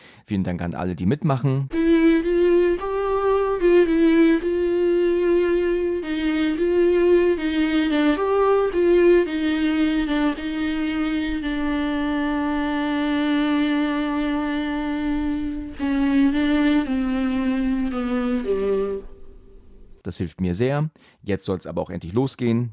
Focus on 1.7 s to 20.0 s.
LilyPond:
\new Staff \with { instrumentName = "viola" } { \time 4/4 \tempo 4 = 111 e'4 f'4 g'4. f'8 | e'4 f'2. | dis'4 f'4. dis'4 d'8 | g'4 f'4 dis'4. d'8 |
dis'2 d'2~ | d'1~ | d'2 cis'4 d'4 | c'2 b4 g4 | }